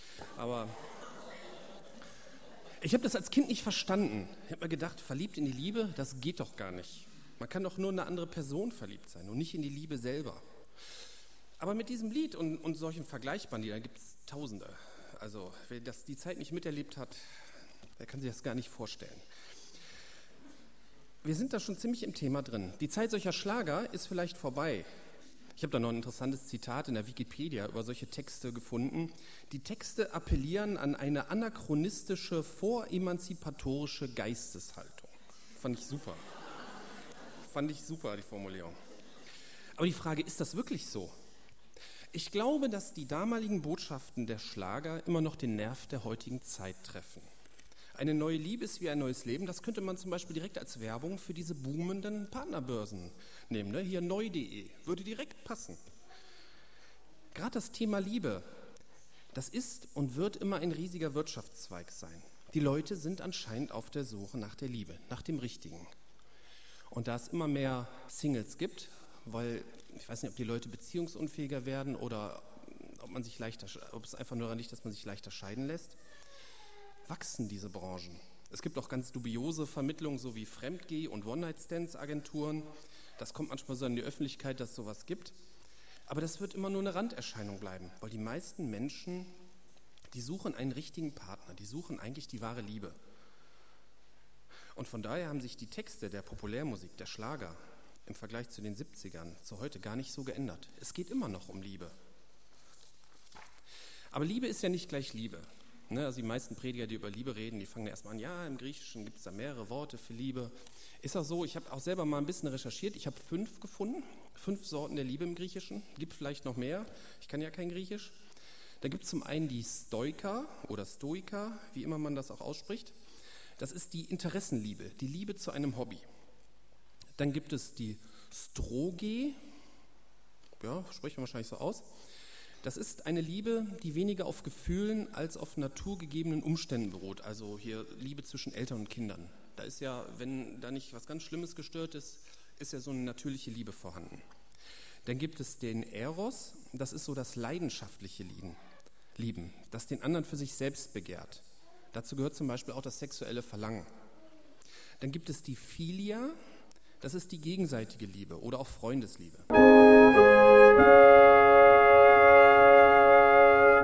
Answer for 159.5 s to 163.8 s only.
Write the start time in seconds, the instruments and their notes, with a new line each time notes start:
159.50 tuba C4, trombone D#4, horn G#4, trumpet G#5
160.14 tuba G#3, trombone G#4, horn C5
160.74 tuba C#4, horn C#5, trumpet F5